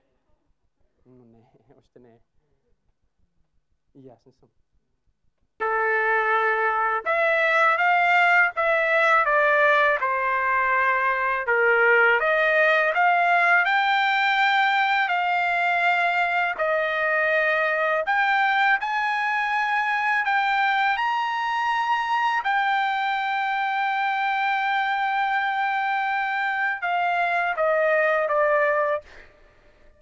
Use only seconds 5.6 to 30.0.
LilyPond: \new Staff \with { instrumentName = "trumpet" } { \time 4/4 \tempo 4 = 82 a'2 e''4 f''4 | e''4 d''4 c''2 | ais'4 dis''4 f''4 g''4~ | g''4 f''2 dis''4~ |
dis''4 g''4 gis''2 | g''4 ais''2 g''4~ | g''1~ | g''4 f''4 dis''4 d''4 | }